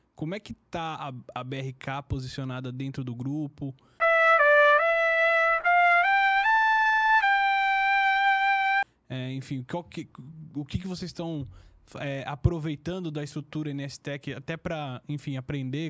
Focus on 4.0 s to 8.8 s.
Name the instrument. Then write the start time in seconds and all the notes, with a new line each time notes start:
trumpet
4.00 E5
4.38 D5
4.78 E5
5.64 F5
6.03 G5
6.43 A5
7.21 G5